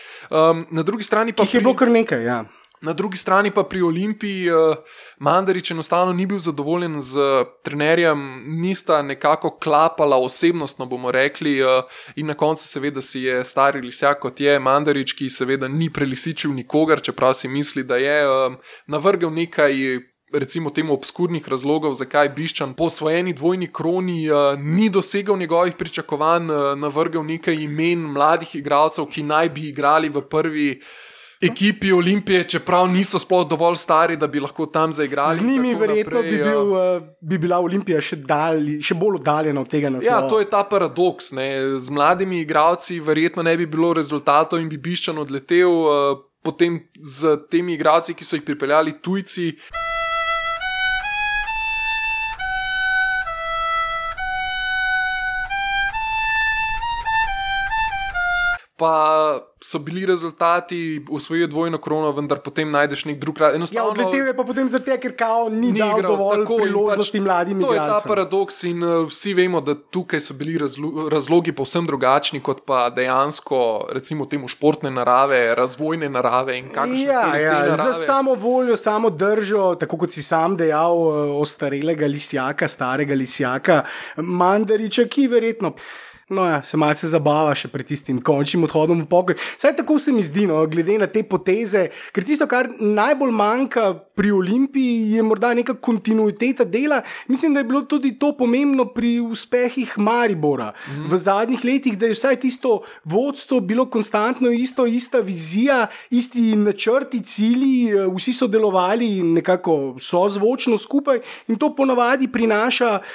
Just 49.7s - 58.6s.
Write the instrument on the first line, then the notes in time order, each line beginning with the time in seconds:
oboe
49.73 E5
50.59 F#5
51.02 G#5
51.46 A5
52.38 F#5
53.25 E5
54.16 F#5
55.49 G5
55.92 A5
56.81 A#5
57.05 A5
57.27 G5
57.70 A5
57.90 G5
58.13 F5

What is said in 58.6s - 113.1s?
pa so bili rezultati, usvojil dvojno krono, vendar potem najdeš nek drug kraj. Ja, Enostavno, odletel je pa potem zato, ker kao ni, ni igral dovolj tako priložnosti pač mladim To je ta paradoks in uh, vsi vemo, da tukaj so bili razlo razlogi povsem drugačni, kot pa dejansko, recimo, temu športne narave, razvojne narave in kakšne Ja, ja, te za narave. samo voljo, samo držo, tako kot si sam dejal, eh, ostarelega lisjaka, starega lisjaka, Mandariča, ki verjetno. No, ja, se malce zabava še pred tistim končnim odhodom v pokoj. Saj tako se mi zdi, no, glede na te poteze, ker tisto, kar najbolj manjka pri Olimpiji, je morda neka kontinuiteta dela. Mislim, da je bilo tudi to pomembno pri uspehih Maribora mm. v zadnjih letih, da je vsaj tisto vodstvo bilo konstantno isto, ista vizija, isti načrti, cilji, eh, vsi so delovali nekako sozvočno skupaj in to ponavadi prinaša